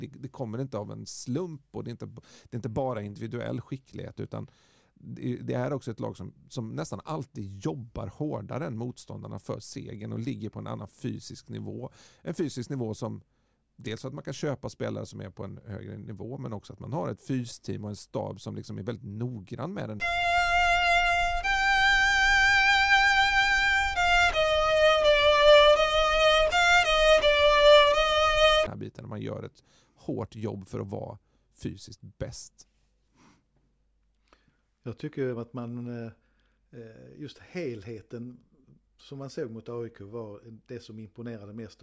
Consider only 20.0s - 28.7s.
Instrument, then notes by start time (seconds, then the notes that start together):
violin
20.00 F5
21.43 G5
23.95 F5
24.33 D#5
25.03 D5
25.76 D#5
26.51 F5
26.84 D#5
27.22 D5
27.93 D#5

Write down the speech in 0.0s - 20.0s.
Det, det kommer inte av en slump och det är inte, det är inte bara individuell skicklighet utan det är också ett lag som, som nästan alltid jobbar hårdare än motståndarna för segern och ligger på en annan fysisk nivå. En fysisk nivå som dels för att man kan köpa spelare som är på en högre nivå men också att man har ett fysteam och en stab som liksom är väldigt noggrann med den